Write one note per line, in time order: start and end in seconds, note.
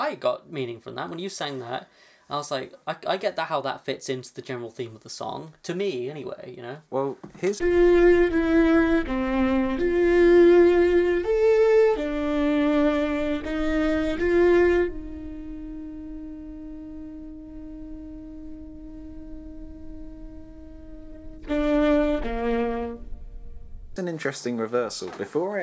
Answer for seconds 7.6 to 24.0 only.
7.60 8.31 F4
8.31 9.04 E4
9.06 9.78 C4
9.78 11.24 F4
11.24 11.96 A4
11.96 13.42 D4
13.44 14.18 D#4
14.19 14.88 F4
14.88 21.46 D#4
21.48 22.21 D4
22.23 22.97 A#3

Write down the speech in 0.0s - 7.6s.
I got meaning from that when you sang that. I was like, I, I get that how that fits into the general theme of the song. To me, anyway, you know? Well, here's